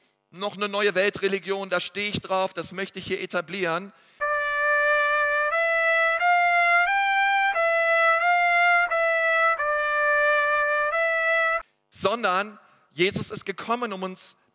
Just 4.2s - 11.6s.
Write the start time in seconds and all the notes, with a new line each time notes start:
4.20 D5
5.51 E5
6.19 F5
6.86 G5
7.54 E5
8.20 F5
8.89 E5
9.57 D5
10.91 E5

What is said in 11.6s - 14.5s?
sondern Jesus ist gekommen, um uns